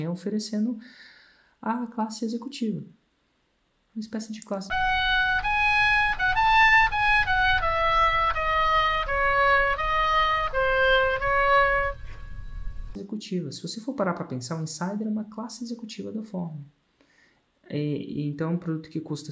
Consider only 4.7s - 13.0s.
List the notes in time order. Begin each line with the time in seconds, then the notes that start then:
4.70 F#5
5.43 G#5
6.18 F#5
6.35 A5
6.91 G#5
7.26 F#5
7.61 E5
8.34 D#5
9.06 C#5
9.77 D#5
10.53 C5
11.20 C#5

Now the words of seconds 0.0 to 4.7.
é oferecendo a classe executiva. Uma espécie de classe